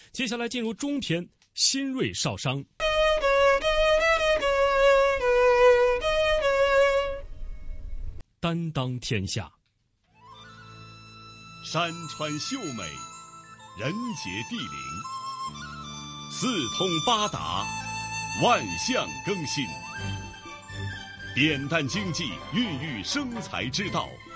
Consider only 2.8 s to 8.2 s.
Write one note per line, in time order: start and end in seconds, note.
2.80 3.20 D#5
3.20 3.60 C#5
3.61 3.99 D#5
3.99 4.18 E5
4.18 4.38 D#5
4.41 5.19 C#5
5.19 5.99 B4
6.01 6.41 D#5
6.41 7.21 C#5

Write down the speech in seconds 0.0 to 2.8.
接下来进入中篇，新锐少商